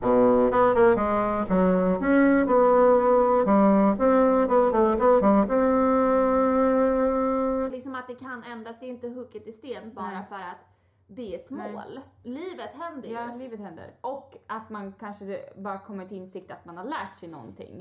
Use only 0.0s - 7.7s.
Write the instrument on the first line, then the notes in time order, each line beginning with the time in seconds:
bassoon
0.02 B2
0.51 B3
0.74 A#3
0.95 G#3
1.49 F#3
2.00 C#4
2.46 B3
3.45 G3
3.98 C4
4.48 B3
4.71 A3
4.98 B3
5.20 G3
5.47 C4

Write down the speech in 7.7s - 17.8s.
Liksom att det kan ändras, det är inte hugget i sten bara Nej. för att det är ett Nej. mål. Livet händer ju. Ja, livet händer. Och att man kanske bara kommer till insikt att man har lärt sig någonting.